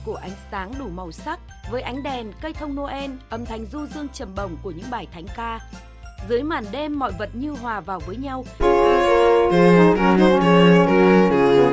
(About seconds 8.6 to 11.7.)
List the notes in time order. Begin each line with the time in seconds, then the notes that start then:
8.60 C#4 F4 G#4 C#5
8.84 C4
9.04 A#3 A#4
9.49 F3 G#4 C5
9.74 D#4
9.92 F#3 C#4 F#4 A#4
10.17 D#4 C5
10.29 C#4
10.41 F3 G#4 C#5
10.86 F#3 F#4 A#4
11.29 C#3 F4 G#4
11.54 B3